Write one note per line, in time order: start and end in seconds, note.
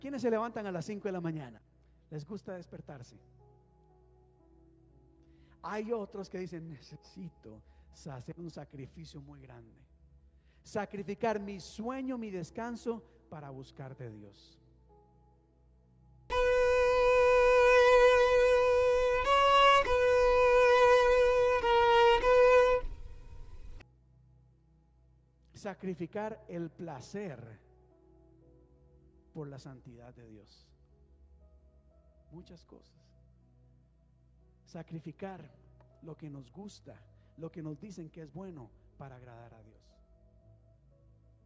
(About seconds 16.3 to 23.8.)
16.30 19.24 B4
19.24 19.84 C#5
19.86 21.61 B4
21.61 22.20 A#4
22.21 22.81 B4